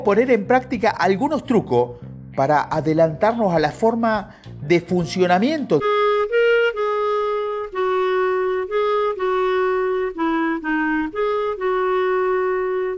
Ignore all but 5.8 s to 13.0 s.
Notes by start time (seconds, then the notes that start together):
5.80 G#4
6.29 A#4
6.73 G#4
7.72 F#4
8.67 G#4
9.16 F#4
10.14 E4
10.60 D#4
11.12 G#4
11.57 F#4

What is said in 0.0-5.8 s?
poner en práctica algunos trucos para adelantarnos a la forma de funcionamiento